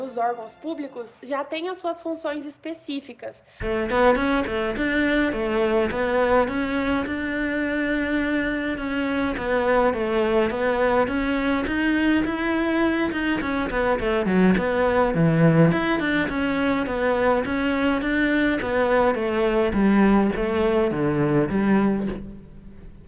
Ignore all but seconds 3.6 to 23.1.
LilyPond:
\new Staff \with { instrumentName = "cello" } { \time 4/4 \tempo 4 = 104 a8 b8 cis'8 a8 d'4 a4 | b4 cis'4 d'2~ | d'4 cis'4 b4 a4 | b4 cis'4 dis'4 e'4~ |
e'8 dis'8 cis'8 b8 a8 fis8 b4 | e4 e'8 d'8 cis'4 b4 | cis'4 d'4 b4 a4 | g4 a4 d4 g4 | }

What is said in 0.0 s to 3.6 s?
os órgãos públicos já têm as suas funções específicas,